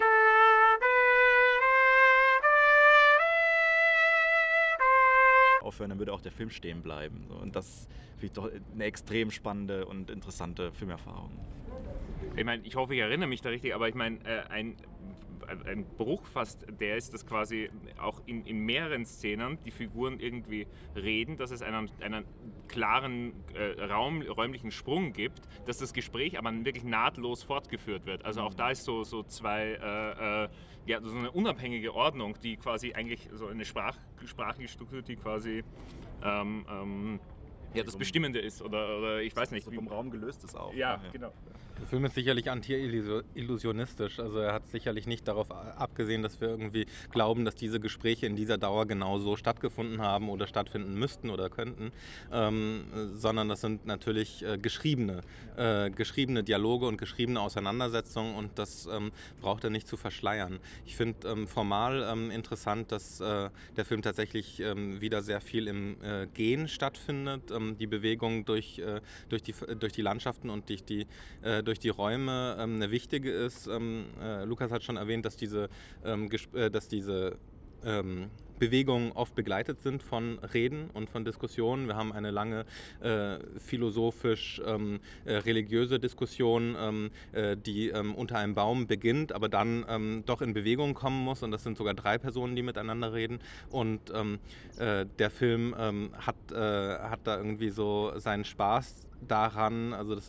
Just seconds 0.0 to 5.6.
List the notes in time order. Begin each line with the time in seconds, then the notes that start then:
0.00 A4
0.81 B4
1.60 C5
2.42 D5
3.19 E5
4.79 C5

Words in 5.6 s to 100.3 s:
aufhören, dann würde auch der Film stehen bleiben. Und das finde ich doch eine extrem spannende und interessante Filmerfahrung. Ich meine, ich hoffe, ich erinnere mich da richtig, aber ich meine, äh, ein ein Bruch fast, der ist, dass quasi auch in, in mehreren Szenen die Figuren irgendwie reden, dass es einen, einen klaren äh, Raum, räumlichen Sprung gibt, dass das Gespräch aber wirklich nahtlos fortgeführt wird. Also auch da ist so, so zwei, äh, äh, ja, so eine unabhängige Ordnung, die quasi eigentlich so eine Sprach, sprachliche Struktur, die quasi ähm, ähm, ja, das Bestimmende ist oder, oder ich weiß nicht. So vom Raum gelöst ist auch. Ja, ja. genau. Der Film ist sicherlich anti-illusionistisch. Also er hat sicherlich nicht darauf abgesehen, dass wir irgendwie glauben, dass diese Gespräche in dieser Dauer genau so stattgefunden haben oder stattfinden müssten oder könnten, ähm, sondern das sind natürlich äh, geschriebene, äh, geschriebene Dialoge und geschriebene Auseinandersetzungen und das ähm, braucht er nicht zu verschleiern. Ich finde ähm, formal ähm, interessant, dass äh, der Film tatsächlich ähm, wieder sehr viel im äh, Gehen stattfindet, ähm, die Bewegung durch, äh, durch, die, durch die Landschaften und durch die äh, durch die Räume ähm, eine wichtige ist. Ähm, äh, Lukas hat schon erwähnt, dass diese, ähm, äh, dass diese ähm, Bewegungen oft begleitet sind von Reden und von Diskussionen. Wir haben eine lange äh, philosophisch-religiöse ähm, äh, Diskussion, ähm, äh, die ähm, unter einem Baum beginnt, aber dann ähm, doch in Bewegung kommen muss. Und das sind sogar drei Personen, die miteinander reden. Und ähm, äh, der Film ähm, hat, äh, hat da irgendwie so seinen Spaß daran, also das